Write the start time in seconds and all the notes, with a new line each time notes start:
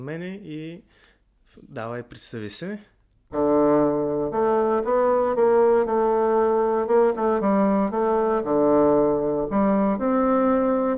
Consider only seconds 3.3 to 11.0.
3.32 D3
4.31 A3
4.84 B3
5.35 A#3
5.85 A3
6.87 A#3
7.16 A3
7.40 G3
7.91 A3
8.44 D3
9.50 G3
9.98 C4